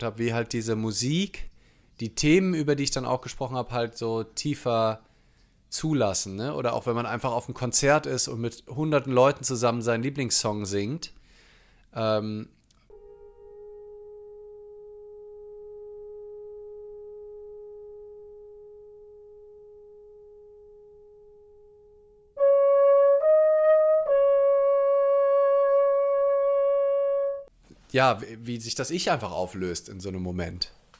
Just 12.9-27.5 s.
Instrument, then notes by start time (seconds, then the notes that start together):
horn
12.90 G#4
22.36 C#5
23.21 D#5
24.06 C#5